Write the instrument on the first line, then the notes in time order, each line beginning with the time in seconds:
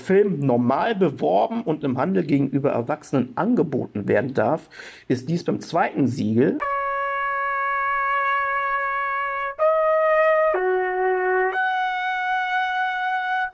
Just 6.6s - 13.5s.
trumpet
6.60 C#5
9.58 D#5
10.54 F#4
11.52 F#5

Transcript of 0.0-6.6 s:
Film normal beworben und im Handel gegenüber Erwachsenen angeboten werden darf, ist dies beim zweiten Siegel,